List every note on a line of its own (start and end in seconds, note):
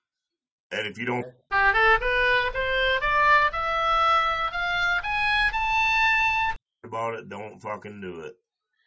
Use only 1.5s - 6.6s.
1.51 1.73 G4
1.73 1.98 A4
2.00 2.51 B4
2.53 3.00 C5
3.00 3.51 D5
3.52 4.51 E5
4.51 5.02 F5
5.03 5.52 G#5
5.52 6.53 A5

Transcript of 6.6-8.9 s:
about it, don't fucking do it.